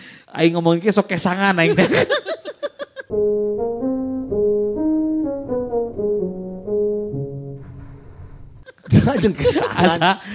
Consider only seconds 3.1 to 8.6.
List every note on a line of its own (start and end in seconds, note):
3.10 3.57 G#3
3.57 3.80 A#3
3.80 4.28 C4
4.30 4.75 G#3
4.75 5.23 D#4
5.23 5.47 C#4
5.48 5.69 B3
5.69 5.93 A#3
5.97 6.18 G#3
6.18 6.65 F#3
6.65 7.12 G#3
7.12 7.60 C#3